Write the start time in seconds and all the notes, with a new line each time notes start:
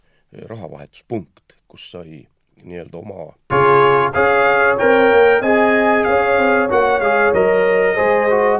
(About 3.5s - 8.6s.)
3.50 C#3 F4 G#4 C#5
4.13 C#4 G#4 C#5 F5
4.78 C4 A#4 G5
5.11 A#3
5.40 C4 G#4 D#5 G#5
6.03 C#4 C#5 F5
6.37 C4
6.69 A#3 F#4 F#5
7.00 G#3 G#4 F5
7.33 F#3 A#4 D#5
7.94 G#3 G#4 C5
8.30 F#4